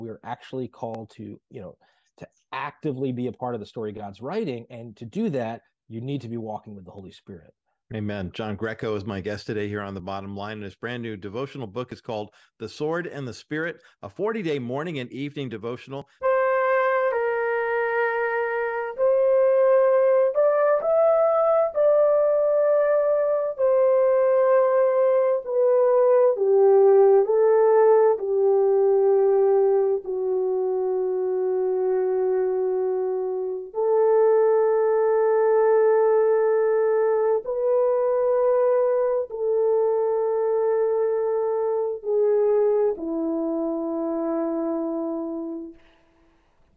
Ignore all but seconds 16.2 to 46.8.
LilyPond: \new Staff \with { instrumentName = "horn" } { \time 4/4 \tempo 4 = 65 c''4 ais'2 c''4~ | c''8 d''8 e''4 d''2 | c''2 b'4 g'4 | a'4 g'2 fis'4~ |
fis'2. a'4~ | a'2. b'4~ | b'4 a'2. | gis'4 e'2. | }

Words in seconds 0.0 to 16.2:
We're actually called to, you know, to actively be a part of the story God's writing. And to do that, you need to be walking with the Holy Spirit. Amen. John Greco is my guest today here on the bottom line. And his brand new devotional book is called The Sword and the Spirit, a 40 day morning and evening devotional.